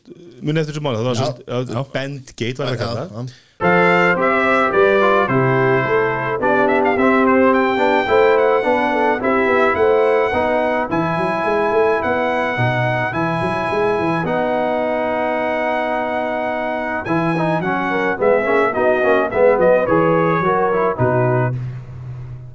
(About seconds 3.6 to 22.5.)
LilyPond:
<<
  \new Staff \with { instrumentName = "trumpet" } { \time 4/4 \tempo 4 = 107 f''4 e''4 d''4 c''4~ | c''4 d''8 e''16 f''16 e''8 c''8 g''4~ | g''8 fis''4. e''4 fis''4~ | fis''4 gis''2 fis''4~ |
fis''4 gis''2 fis''4~ | fis''1 | gis''4 fis''4 e''4 dis''4 | e''8 dis''8 cis''2 b'4 | }
  \new Staff \with { instrumentName = "horn" } { \time 4/4 c''2 b'4 g'4 | a'4 g'2. | c''4 b'8 a'8 g'4 c''4 | b'1~ |
b'1~ | b'1~ | b'4. ais'8 gis'4 fis'4 | b'2 ais'4 fis'4 | }
  \new Staff \with { instrumentName = "trombone" } { \time 4/4 a'4 g'4. f'8 e'4~ | e'4 d'4 c'4. d'8 | e'4 d'4 e'2 | dis'4 e'2. |
dis'4 e'2 dis'4~ | dis'1 | e'8 dis'8 cis'4 b8 cis'8 dis'8 cis'8 | b4 gis'4 fis'8 e'8 dis'4 | }
  \new Staff \with { instrumentName = "tuba" } { \time 4/4 f4 c'4 g4 c4 | a4 b4 c'4. b8 | a4 b4 c'8 b8 a4 | b4 e8 fis8 gis8 a8 b4 |
b,4 e8 fis8 gis8 e8 b4~ | b1 | e4 fis4 gis8 ais8 b8 ais8 | gis8 fis8 e4 fis4 b,4 | }
>>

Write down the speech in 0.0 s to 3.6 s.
munið eftir þessu máli, það var að Bandgate var það að kalla.